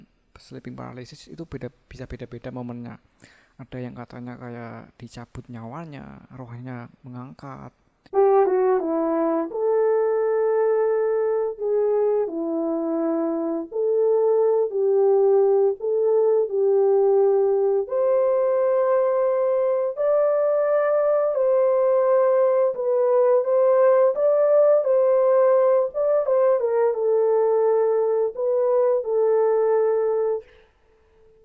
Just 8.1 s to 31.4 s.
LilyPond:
\new Staff \with { instrumentName = "horn" } { \time 4/4 \tempo 4 = 86 g'8 fis'8 e'4 a'2~ | a'4 gis'4 e'2 | a'4. g'4. a'4 | g'2 c''2~ |
c''4 d''2 c''4~ | c''4 b'4 c''4 d''4 | c''4. d''8 c''8 ais'8 a'4~ | a'4 b'4 a'2 | }